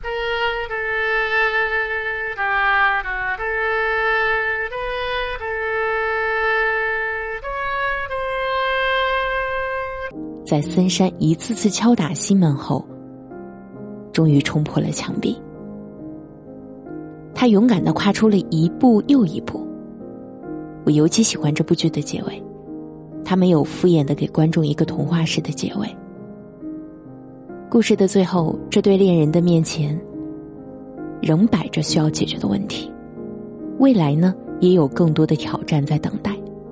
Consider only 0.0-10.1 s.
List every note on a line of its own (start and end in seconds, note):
0.03 0.69 A#4
0.69 2.36 A4
2.36 3.03 G4
3.03 3.37 F#4
3.37 4.70 A4
4.70 5.38 B4
5.39 7.42 A4
7.42 8.09 C#5
8.09 10.11 C5